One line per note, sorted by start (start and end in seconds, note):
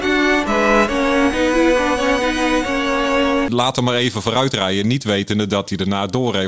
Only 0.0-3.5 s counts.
0.00 0.87 D4
0.00 0.46 D4
0.00 0.44 F#4
0.00 0.44 F#5
0.46 0.88 G#3
0.46 0.87 B4
0.46 0.88 E5
0.87 1.32 A#3
0.87 1.32 C#4
0.87 1.30 C#5
0.87 3.48 F#5
1.32 2.63 B3
1.32 1.53 D#4
1.32 1.96 B4
1.53 1.75 E4
1.77 1.98 D4
1.96 2.20 C#4
1.96 2.18 C#5
2.20 2.64 D#4
2.20 2.62 B4
2.62 3.48 A#3
2.62 3.48 C#4
2.62 3.48 C#5